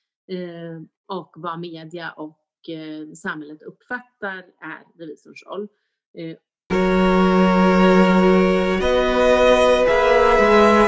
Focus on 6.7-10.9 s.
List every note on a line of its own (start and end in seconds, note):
6.70 8.79 F#3
6.70 9.85 F#4
6.70 8.77 A#4
6.70 8.81 C#5
8.80 9.86 B3
8.80 10.88 B4
8.80 9.86 D#5
9.85 10.38 A#3
9.85 10.88 G#4
9.85 10.88 E5
10.38 10.88 G#3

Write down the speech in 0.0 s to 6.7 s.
eh, och vad media och eh, samhället uppfattar är revisorns roll. Eh,